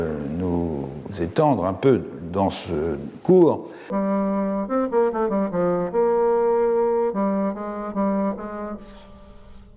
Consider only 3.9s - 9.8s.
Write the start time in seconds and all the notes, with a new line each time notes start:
3.90 G3
4.67 C4
4.91 A#3
5.12 A3
5.29 G3
5.51 F3
5.91 A#3
7.13 G3
7.53 G#3
7.93 G3
8.36 G#3